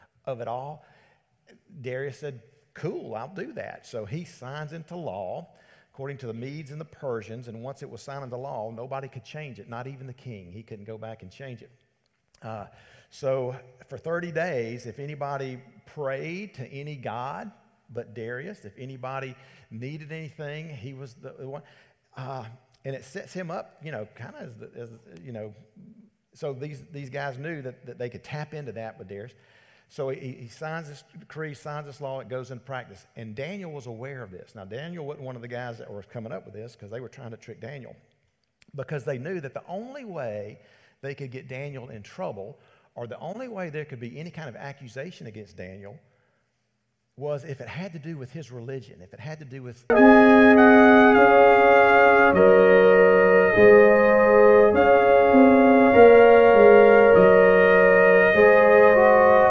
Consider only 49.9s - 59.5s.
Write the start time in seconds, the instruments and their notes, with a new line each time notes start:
49.90 trombone G#4, horn D#5, trumpet G#5
49.97 tuba C4
50.56 trumpet F#5
51.13 tuba C#4, horn C#5, trumpet F5
52.32 tuba F#3, trombone A#4, trumpet D#5
53.53 tuba G#3, trombone G#4, horn C5
54.72 tuba C#4, horn C#5, trumpet F5
55.32 tuba C4
55.93 tuba A#3, trombone A#4
56.53 tuba G#3
57.14 tuba F#3, trumpet D#5
58.33 tuba G#3, trombone G#4, horn C5
58.94 trombone F#4